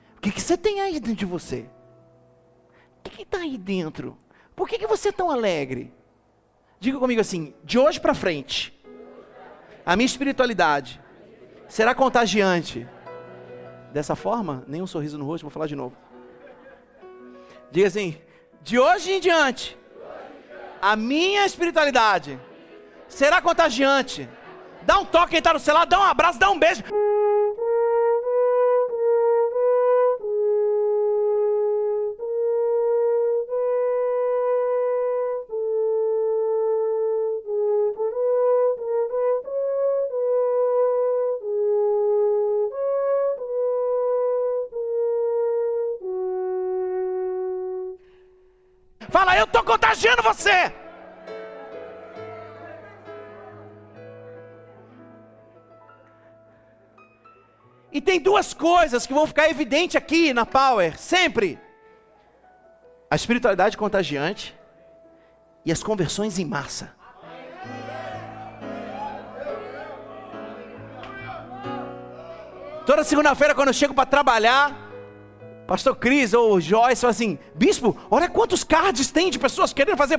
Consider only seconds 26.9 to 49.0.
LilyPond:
\new Staff \with { instrumentName = "horn" } { \time 4/4 \tempo 4 = 91 gis'4 ais'4 b'4 ais'4 | b'4 gis'2. | ais'2 b'2~ | b'4 a'2. |
gis'8. a'16 b'4 ais'8 b'8 cis''4 | b'2 gis'2 | cis''4 b'2 ais'4~ | ais'4 fis'2. | }